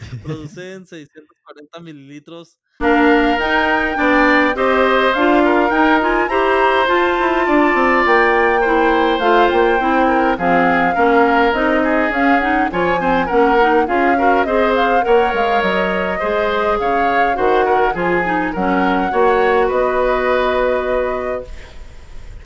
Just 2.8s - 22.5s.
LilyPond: <<
  \new Staff \with { instrumentName = "flute" } { \time 4/4 \tempo 4 = 103 f''4 g''2 dis''4 | f''4 g''8 gis''8 ais''4 a''4~ | a''4 g''2 f''8 g''8~ | g''4 f''2 dis''4 |
f''8 fis''8 gis''4 fis''4 f''4 | dis''8 f''8 fis''8 f''8 dis''2 | f''4 fis''4 gis''4 fis''4~ | fis''4 dis''2. | }
  \new Staff \with { instrumentName = "oboe" } { \time 4/4 ais'2 d''4 c''4~ | c''8 ais'4. c''2 | d''2 c''2~ | c''8 ais'8 gis'4 ais'4. gis'8~ |
gis'4 cis''8 c''8 ais'4 gis'8 ais'8 | c''4 cis''2 c''4 | cis''4 c''8 ais'8 gis'4 ais'4 | cis''4 b'2. | }
  \new Staff \with { instrumentName = "clarinet" } { \time 4/4 d'4 dis'4 d'4 g'4 | f'4 dis'8 f'8 g'4 f'4~ | f'2 e'4 f'4 | e'4 c'4 cis'4 dis'4 |
cis'8 dis'8 f'8 c'8 cis'8 dis'8 f'8 fis'8 | gis'4 ais'2 gis'4~ | gis'4 fis'4 f'8 dis'8 cis'4 | fis'1 | }
  \new Staff \with { instrumentName = "bassoon" } { \time 4/4 ais4 dis'4 b4 c'4 | d'4 dis'4 e'4 f'8 e'8 | d'8 c'8 ais2 a8 ais8 | c'4 f4 ais4 c'4 |
cis'4 f4 ais4 cis'4 | c'4 ais8 gis8 fis4 gis4 | cis4 dis4 f4 fis4 | ais4 b2. | }
>>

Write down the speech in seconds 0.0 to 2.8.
producen 640 mililitros